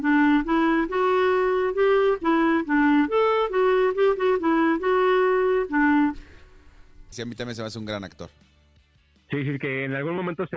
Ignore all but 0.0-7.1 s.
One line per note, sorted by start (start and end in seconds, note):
0.00 0.43 D4
0.44 0.87 E4
0.88 1.74 F#4
1.74 2.17 G4
2.21 2.64 E4
2.64 3.08 D4
3.08 3.49 A4
3.49 3.93 F#4
3.94 4.16 G4
4.16 4.38 F#4
4.39 4.79 E4
4.79 5.66 F#4
5.69 6.12 D4